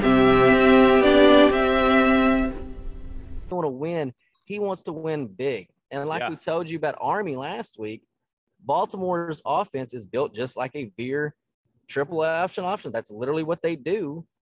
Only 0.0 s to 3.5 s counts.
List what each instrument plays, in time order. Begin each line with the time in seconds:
0.00 cello C3, viola C4, violin G4 E5
0.52 cello C4
0.99 cello B3, viola D4, violin D5
1.50 cello C4, viola C4, violin E5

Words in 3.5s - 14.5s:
want to win, he wants to win big. And like Yeah. we told you about Army last week, Baltimore's offense is built just like a veer triple option option. That's literally what they do.